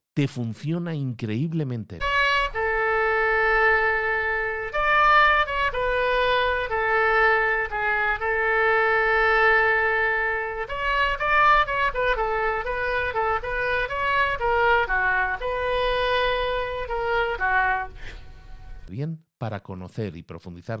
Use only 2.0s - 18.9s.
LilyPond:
\new Staff \with { instrumentName = "oboe" } { \time 4/4 \tempo 4 = 121 cis''4 a'2.~ | a'4. d''4. cis''8 b'8~ | b'4. a'2 gis'8~ | gis'8 a'2.~ a'8~ |
a'4. cis''4 d''4 cis''8 | b'8 a'4 b'4 a'8 b'4 | cis''4 ais'4 fis'4 b'4~ | b'2 ais'4 fis'4 | }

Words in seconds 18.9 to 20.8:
bien para conocer y profundizar